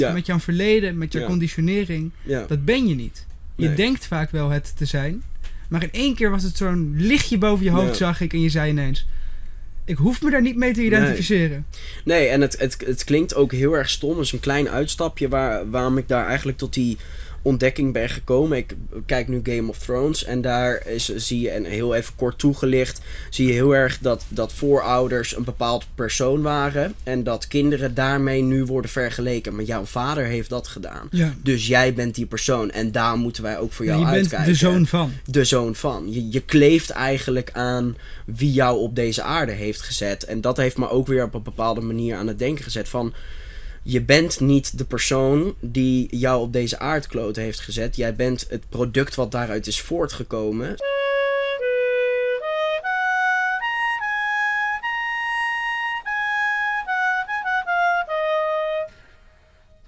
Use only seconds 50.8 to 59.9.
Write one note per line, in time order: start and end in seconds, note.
50.80 51.59 C#5
51.59 52.40 B4
52.40 52.80 D#5
52.82 53.60 F#5
53.60 53.99 A#5
53.99 54.80 G#5
54.81 56.02 A#5
56.04 56.85 G#5
56.85 57.25 F#5
57.26 57.43 G#5
57.43 57.63 F#5
57.65 58.05 F5
58.06 58.87 D#5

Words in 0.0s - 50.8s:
Ja. Met jouw verleden, met jouw Ja. conditionering. ja, Dat ben je niet. Je Nee. denkt vaak wel het te zijn. Maar in één keer was het zo'n lichtje boven je hoofd, zag ik. En je zei ineens, ik hoef me daar niet mee te identificeren. Nee, en het, het, het klinkt ook heel erg stom. Het is een klein uitstapje waar, waarom ik daar eigenlijk tot die ontdekking ben gekomen. Ik kijk nu Game of Thrones en daar is, zie je, en heel even kort toegelicht, zie je heel erg dat, dat voorouders een bepaald persoon waren. En dat kinderen daarmee nu worden vergeleken. Maar jouw vader heeft dat gedaan. Ja. Dus jij bent die persoon en daar moeten wij ook voor jou je bent uitkijken de zoon van. de zoon van. Je, je kleeft eigenlijk aan wie jou op deze aarde heeft gezet. En dat heeft me ook weer op een bepaalde manier aan het denken gezet van... Je bent niet de persoon die jou op deze aardkloot heeft gezet. Jij bent het product wat daaruit is voortgekomen.